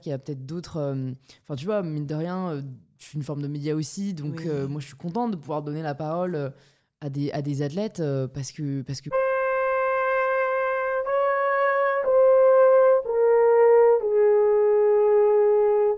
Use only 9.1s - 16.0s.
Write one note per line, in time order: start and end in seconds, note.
9.11 11.05 C5
11.05 12.03 C#5
12.04 13.02 C5
13.05 14.00 A#4
14.00 15.97 G#4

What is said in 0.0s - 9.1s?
qu'il y a peut-être d'autres. Euh, enfin, euh, tu vois, mine de rien, euh, je suis une forme de média aussi, donc oui. euh, moi, je suis contente de pouvoir donner la parole à des, à des athlètes euh, parce, que, parce que